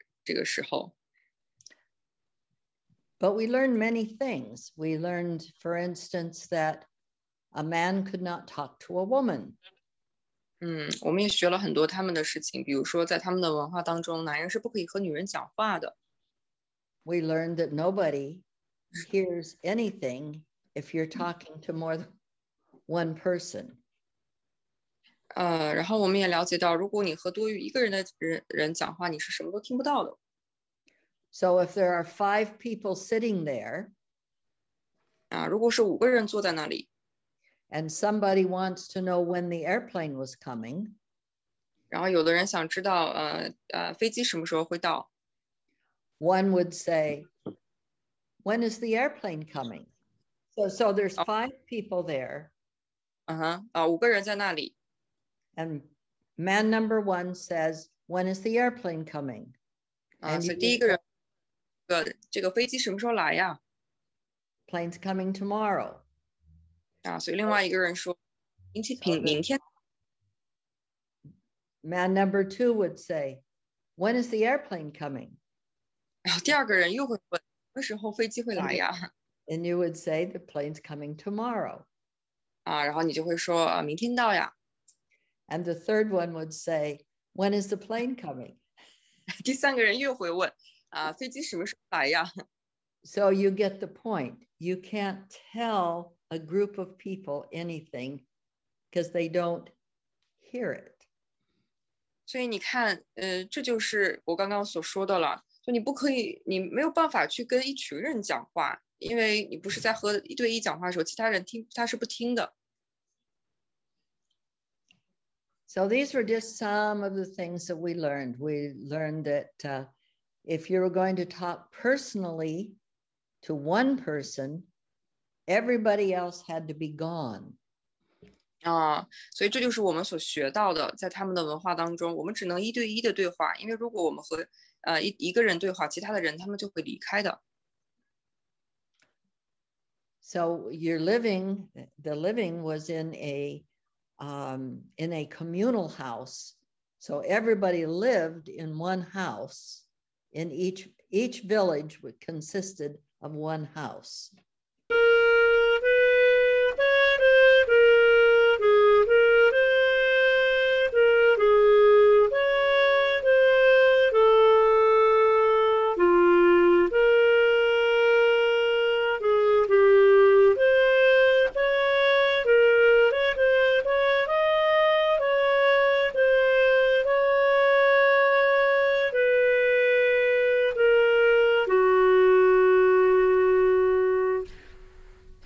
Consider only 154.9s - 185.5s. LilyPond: \new Staff \with { instrumentName = "clarinet" } { \time 4/4 \tempo 4 = 65 ais'4 b'4 cis''8 c''8 ais'4 | gis'8 ais'8 c''4. ais'8 gis'4 | cis''4 c''4 a'2 | f'4 ais'2~ ais'8 gis'8 |
g'4 c''4 cis''4 ais'8. cis''16 | c''8 cis''8 dis''4 cis''4 c''4 | cis''2~ cis''16 b'4.~ b'16 | ais'4 fis'2. | }